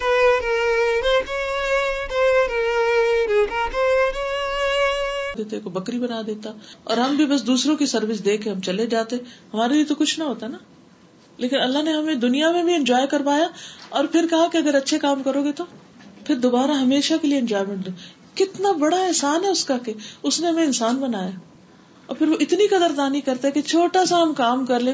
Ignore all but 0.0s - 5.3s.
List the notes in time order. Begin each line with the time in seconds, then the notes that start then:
0.00 B4
0.40 A#4
1.02 C5
1.26 C#5
2.09 C5
2.48 A#4
3.27 G#4
3.49 A#4
3.72 C5
4.12 C#5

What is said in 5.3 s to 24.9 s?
دیتا کوئی بکری بنا دیتا۔ اور ہم بھی بس دوسروں کی سروس دے کے ہم چلے جاتے۔ ہمارے لیے تو کچھ نہ ہوتا نا۔ لیکن اللہ نے ہمیں دنیا میں بھی انجوائے کروایا اور پھر کہا کہ اگر اچھے کام کرو گے تو؟ پھر دوبارہ ہمیشہ کے لیے انجوائےمنٹ کتنا بڑا احسان ہے اس کا کہ اس نے ہمیں انسان بنایا اور پھر وہ اتنی قدر دانی کرتا ہے کہ چھوٹا سا ہم کام کر لیں